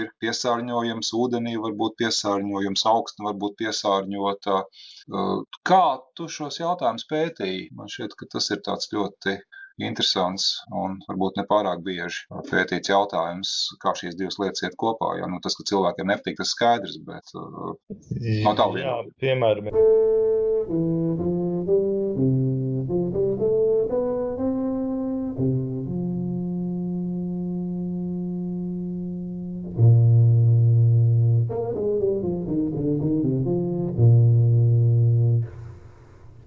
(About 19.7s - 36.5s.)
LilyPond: \new Staff \with { instrumentName = "tuba" } { \time 4/4 \tempo 4 = 122 a2 e4 f4 | g4 c4. f8 g8 a8~ | a8 b4 c'2 c8~ | c8 f2.~ f8~ |
f1~ | f8 ais,2.~ ais,8 | ais8 gis8 g8 f8 dis8 d8 dis8 c8 | f4 ais,2. | }